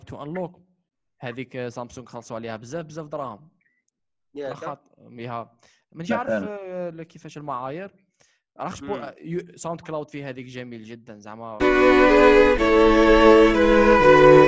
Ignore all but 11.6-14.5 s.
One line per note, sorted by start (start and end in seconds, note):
11.60 12.56 B3
11.60 12.56 D4
11.60 12.07 F#4
11.60 12.58 B4
12.07 12.56 G#4
12.58 13.54 A3
12.58 14.02 E4
12.58 13.53 A4
12.58 13.54 C#5
13.53 14.00 G#3
13.53 14.47 B4
14.00 14.47 D3
14.00 14.47 F#4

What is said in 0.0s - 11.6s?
to unlock. هذيك آه، سامسونج خلصوا عليها بزاف بزاف دراهم. يا خاط يها مانيش عارف مثلاً. آه، كيفاش المعايير. مم. ساوند كلاود فيه هذيك جميل جدا زعما.